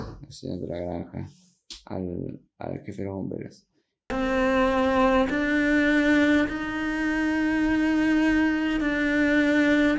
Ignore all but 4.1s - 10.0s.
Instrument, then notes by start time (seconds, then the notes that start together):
cello
4.10 C4
5.29 D4
6.48 D#4
8.80 D4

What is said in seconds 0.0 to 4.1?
el señor de la granja al, al jefe de los bomberos.